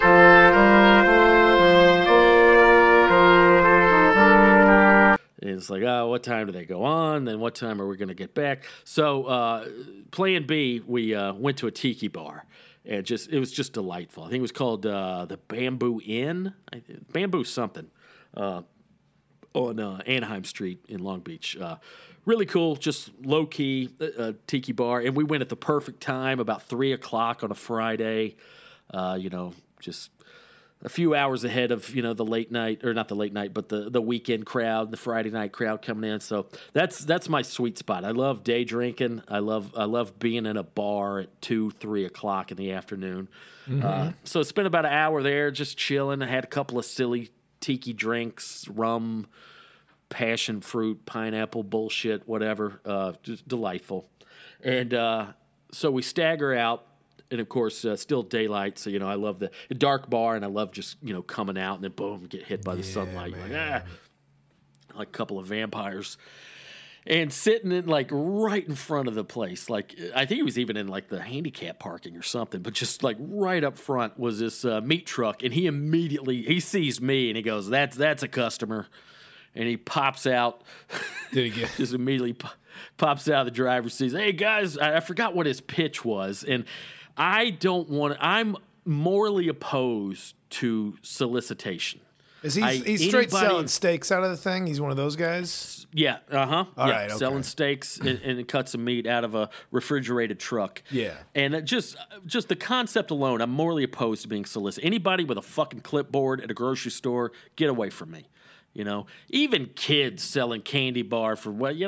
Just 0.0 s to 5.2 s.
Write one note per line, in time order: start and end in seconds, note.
0.00 0.53 F3
0.00 3.88 F4
0.00 0.52 A4
0.00 2.05 C5
0.52 1.05 G3
0.52 1.03 A#4
1.03 1.57 A3
1.03 2.58 C5
1.58 2.07 F3
2.05 3.08 A#3
2.05 3.08 D5
2.59 3.62 A#4
3.08 4.12 F3
3.08 4.13 C5
3.62 4.66 A4
3.88 4.14 D#4
4.14 5.16 G3
4.14 5.16 D4
4.14 5.16 A#4
4.66 5.16 G4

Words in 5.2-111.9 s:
And it's like, oh, what time do they go on? Then what time are we going to get back? So, uh, Plan B, we uh, went to a tiki bar, and just it was just delightful. I think it was called uh, the Bamboo Inn, Bamboo something, uh, on uh, Anaheim Street in Long Beach. Uh, really cool, just low key uh, tiki bar, and we went at the perfect time, about three o'clock on a Friday. Uh, you know, just a few hours ahead of you know the late night or not the late night, but the the weekend crowd, the Friday night crowd coming in. So that's that's my sweet spot. I love day drinking. I love I love being in a bar at two three o'clock in the afternoon. Uh, so spent about an hour there just chilling. I had a couple of silly tiki drinks, rum, passion fruit, pineapple bullshit, whatever. Uh, just delightful. And uh, so we stagger out, and of course, uh, still daylight. So you know, I love the dark bar, and I love just you know coming out and then boom, get hit by the sunlight. Like ah, like a couple of vampires. And sitting in like right in front of the place, like I think he was even in like the handicap parking or something, but just like right up front was this uh, meat truck, and he immediately he sees me and he goes, "That's that's a customer," and he pops out. Did he get just immediately po- pops out of the driver's seat. Hey guys, I, I forgot what his pitch was, and I don't want. I'm morally opposed to solicitation. Is he? I- he's straight anybody- selling steaks out of the thing. He's one of those guys. Yeah, uh huh. All yeah, right, okay. selling steaks and, and cuts of meat out of a refrigerated truck. Yeah. and just just the concept alone, I'm morally opposed to being solicited. Anybody with a fucking clipboard at a grocery store, get away from me. You know, even kids selling candy bar for what you